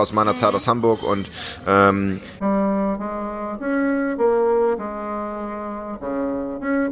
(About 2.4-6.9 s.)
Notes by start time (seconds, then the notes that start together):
2.40 G3
2.98 G#3
3.59 C#4
4.17 A#3
4.78 G#3
6.00 C#3
6.59 C#4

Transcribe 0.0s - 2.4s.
aus meiner. Zeit aus Hamburg und ähm,